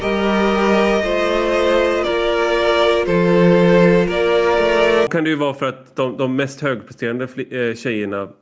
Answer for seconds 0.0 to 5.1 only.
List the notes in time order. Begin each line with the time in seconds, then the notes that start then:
0.00 G3 G4 A#4 D#5
1.01 A3 F4 C5
2.03 A#3 A#4 D5
3.05 F3 A4 C5
4.06 A#3 A#4 D5
4.58 A3